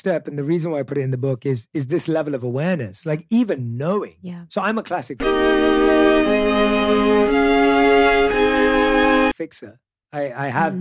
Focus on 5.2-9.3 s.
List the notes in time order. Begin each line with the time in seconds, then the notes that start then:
5.20 A#3 D#4 G4 D#5
6.23 G#3 C4 G#4
7.26 C#4 F5
8.29 C4 D#4 G#5